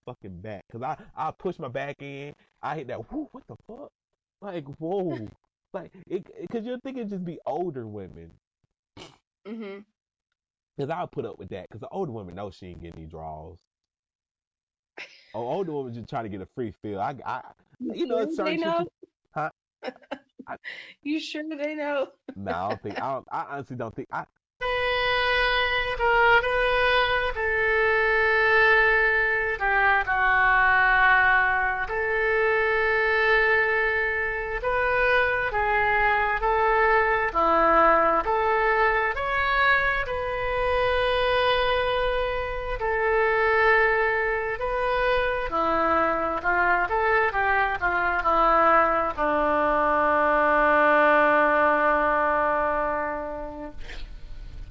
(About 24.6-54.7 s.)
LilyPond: \new Staff \with { instrumentName = "oboe" } { \time 4/4 \tempo 4 = 66 b'4. ais'8 b'4 a'4~ | a'4. g'8 fis'2 | a'2. b'4 | gis'4 a'4 e'4 a'4 |
cis''4 b'2. | a'2 b'4 e'4 | f'8 a'8 g'8 f'8 e'4 d'4~ | d'1 | }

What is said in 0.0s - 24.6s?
fucking back? Cause I I push my back in. I hit that. Whoo! What the fuck? Like whoa! like it. it- Cause you're thinking just be older women. hmm Cause I'll put up with that. Cause the older woman knows she ain't getting any draws. Oh, older woman just trying to get a free feel. I, I, you know, it's certain they know. you- Huh? You sure they know? No, I don't think. I, don't, I honestly don't think. I,